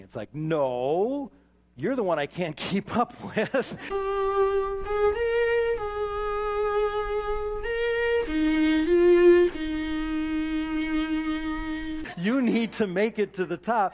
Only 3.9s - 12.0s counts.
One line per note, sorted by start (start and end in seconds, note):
3.90 4.84 G4
4.85 5.15 G#4
5.15 5.78 A#4
5.78 7.64 G#4
7.64 8.26 A#4
8.27 8.86 D#4
8.86 9.49 F4
9.54 12.04 D#4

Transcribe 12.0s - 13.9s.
you need to make it to the top.